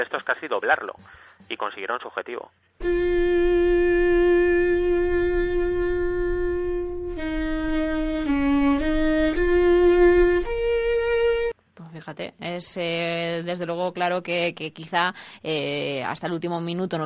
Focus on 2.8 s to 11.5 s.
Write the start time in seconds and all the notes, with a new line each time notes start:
2.82 F4
7.16 D#4
8.25 C#4
8.80 D#4
9.35 F4
10.45 A#4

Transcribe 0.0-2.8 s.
esto es casi doblarlo, y consiguieron su objetivo.